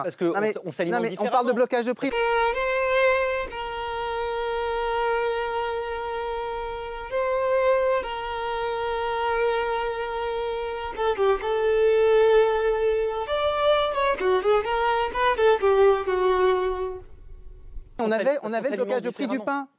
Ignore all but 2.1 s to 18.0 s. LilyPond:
\new Staff \with { instrumentName = "violin" } { \time 4/4 \tempo 4 = 129 ais'4 c''2 ais'4~ | ais'1~ | ais'2~ ais'8. c''4~ c''16~ | c''8. ais'2.~ ais'16~ |
ais'2. a'8 g'8 | a'1 | d''4. cis''8 fis'8 gis'8 ais'4 | b'8 a'8 g'4 fis'2 | }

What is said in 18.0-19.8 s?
On qu'on avait, on avait qu'on le blocage de prix du pain.